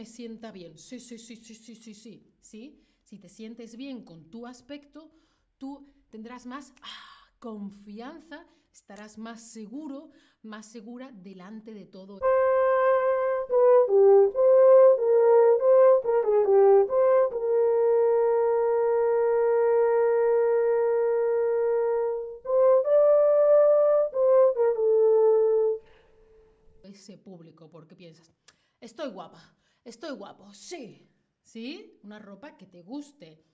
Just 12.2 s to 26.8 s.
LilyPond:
\new Staff \with { instrumentName = "horn" } { \time 4/4 \tempo 4 = 141 c''2. b'4 | g'4 c''4. ais'4. | c''4 ais'8 gis'8 g'4 c''4 | ais'1~ |
ais'1~ | ais'1 | c''4 d''2. | c''4 ais'8 a'2~ a'8 | }